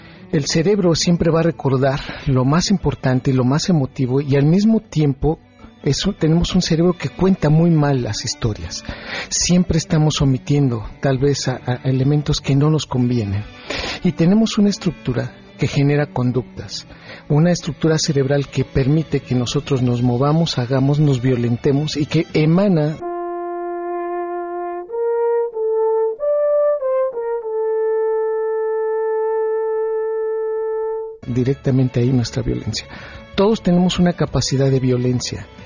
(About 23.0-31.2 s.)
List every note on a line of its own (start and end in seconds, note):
23.00 24.88 F4
24.88 25.51 A#4
25.52 26.16 A4
26.18 26.80 D5
26.80 27.12 C5
27.13 27.42 A#4
27.42 31.20 A4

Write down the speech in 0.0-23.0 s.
el cerebro siempre va a recordar lo más importante y lo más emotivo y al mismo tiempo tenemos un cerebro que cuenta muy mal las historias. Siempre estamos omitiendo tal vez a, elementos que no nos convienen. Y tenemos una estructura que genera conductas, una estructura cerebral que permite que nosotros nos movamos, hagamos, nos violentemos y que emana